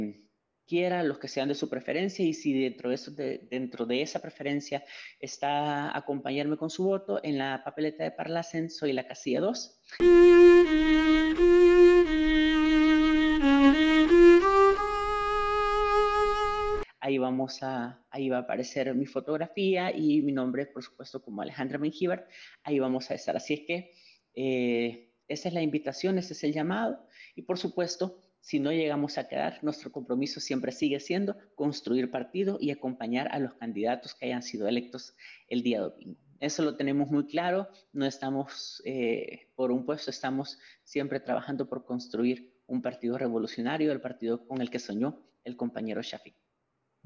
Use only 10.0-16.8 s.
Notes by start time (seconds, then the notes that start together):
10.00 F4
10.64 D#4
11.38 F4
12.05 D#4
13.40 C#4
13.72 D#4
14.09 F4
14.41 G4
14.76 G#4